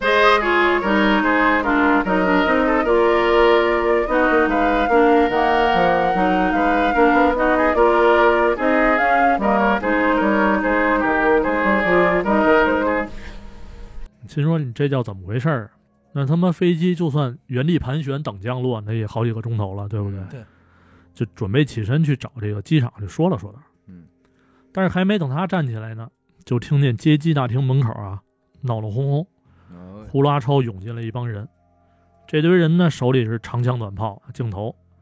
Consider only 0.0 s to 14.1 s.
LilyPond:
<<
  \new Staff \with { instrumentName = "flute" } { \time 4/4 \tempo 4 = 147 dis''4 cis''2 c''4 | ais'4 dis''2 d''4~ | d''2 dis''4 f''4~ | f''4 fis''2. |
f''2 dis''4 d''4~ | d''4 dis''4 f''4 dis''8 cis''8 | c''4 cis''4 c''4 ais'4 | c''4 d''4 dis''4 c''4 | }
  \new Staff \with { instrumentName = "oboe" } { \time 4/4 c''4 gis'4 ais'4 gis'4 | f'4 ais'4. a'8 ais'4~ | ais'2 fis'4 b'4 | ais'1 |
b'4 ais'4 fis'8 gis'8 ais'4~ | ais'4 gis'2 ais'4 | gis'4 ais'4 gis'4 g'4 | gis'2 ais'4. gis'8 | }
  \new Staff \with { instrumentName = "clarinet" } { \time 4/4 gis'4 f'4 dis'2 | d'4 dis'8 d'8 dis'4 f'4~ | f'2 dis'2 | d'4 ais2 dis'4~ |
dis'4 d'4 dis'4 f'4~ | f'4 dis'4 cis'4 ais4 | dis'1~ | dis'4 f'4 dis'2 | }
  \new Staff \with { instrumentName = "bassoon" } { \time 4/4 gis2 g4 gis4~ | gis4 fis4 c'4 ais4~ | ais2 b8 ais8 gis4 | ais4 dis4 f4 fis4 |
gis4 ais8 b4. ais4~ | ais4 c'4 cis'4 g4 | gis4 g4 gis4 dis4 | gis8 g8 f4 g8 dis8 gis4 | }
>>